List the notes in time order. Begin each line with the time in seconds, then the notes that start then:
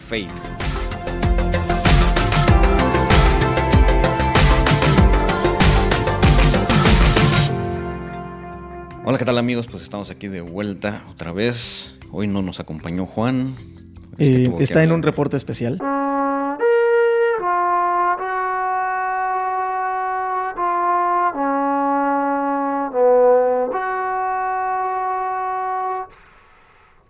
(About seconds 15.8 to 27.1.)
15.80 C#4
16.59 A#4
17.39 F4
18.18 F#4
20.55 F4
21.33 C#4
22.91 B3
23.72 F#4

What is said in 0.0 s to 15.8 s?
Fate. Hola, ¿qué tal amigos? Pues estamos aquí de vuelta otra vez. Hoy no nos acompañó Juan. Eh, está en un reporte especial.